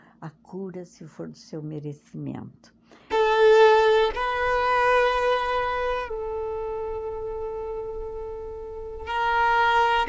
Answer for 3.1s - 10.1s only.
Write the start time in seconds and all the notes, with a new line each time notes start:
3.10 A4
4.15 B4
6.08 A4
9.07 A#4